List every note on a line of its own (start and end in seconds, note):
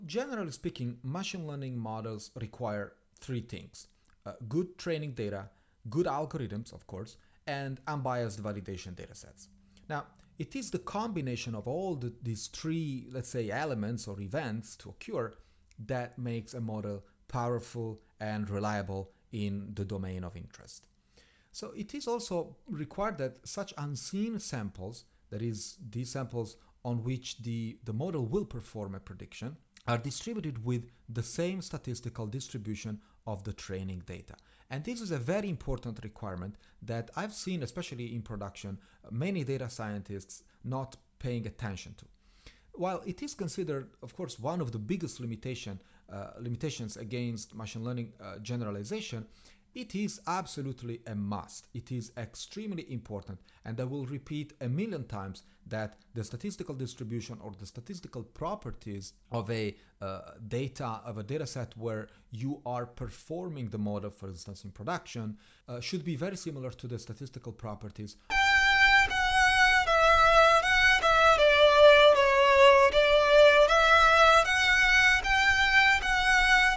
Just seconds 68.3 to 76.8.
68.30 69.07 G5
69.09 69.86 F#5
69.86 70.62 E5
70.62 71.00 F#5
71.01 71.37 E5
71.37 72.14 D5
72.14 72.91 C#5
72.92 73.67 D5
73.67 74.44 E5
74.44 75.21 F#5
75.23 76.00 G5
76.01 76.77 F#5